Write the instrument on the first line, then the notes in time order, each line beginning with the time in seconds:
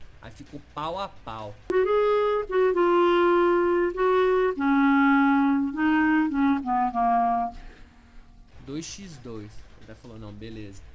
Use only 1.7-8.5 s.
clarinet
1.70 F#4
1.85 G#4
2.49 F#4
2.73 F4
3.94 F#4
4.56 C#4
5.73 D#4
6.29 C#4
6.63 B3
6.91 A#3